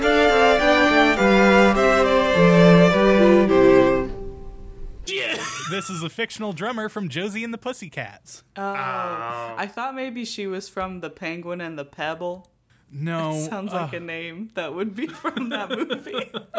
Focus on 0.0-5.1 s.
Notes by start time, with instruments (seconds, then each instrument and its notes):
0.00 cello D4, viola A4, violin D5 F5
0.29 cello C4
0.59 cello B3, viola D4, violin G5
0.88 cello A3
1.16 cello G3, viola G4, violin B4 F5
1.74 cello C4, violin C5 E5
2.04 violin D5
2.34 cello F3, viola A4
2.90 cello G3, viola G4, violin B4
3.18 viola F4
3.46 cello C3, viola E4, violin G4 C5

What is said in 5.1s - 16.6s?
Shit! This is a fictional drummer from Josie and the Pussycats. Oh, I thought maybe she was from the Penguin and the Pebble. No, Sounds like a name that would be from that movie.